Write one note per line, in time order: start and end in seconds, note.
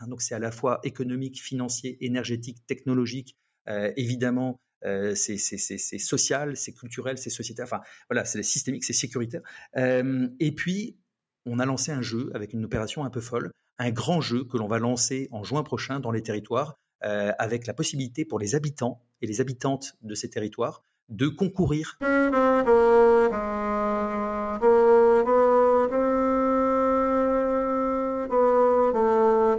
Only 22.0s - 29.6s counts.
22.01 22.31 C#4
22.31 22.64 C4
22.65 23.29 A#3
23.30 24.60 G#3
24.60 25.24 A#3
25.24 25.89 B3
25.89 28.29 C4
28.29 28.92 B3
28.92 29.57 A3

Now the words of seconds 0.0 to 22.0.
Hein, donc c'est à la fois économique, financier, énergétique, technologique, euh, évidemment. Euh, c'est social, c'est culturel, c'est sociétaire. Enfin, voilà, c'est systémique, c'est sécuritaire. Euh, et puis, on a lancé un jeu avec une opération un peu folle, un grand jeu que l'on va lancer en juin prochain dans les territoires, euh, avec la possibilité pour les habitants et les habitantes de ces territoires de concourir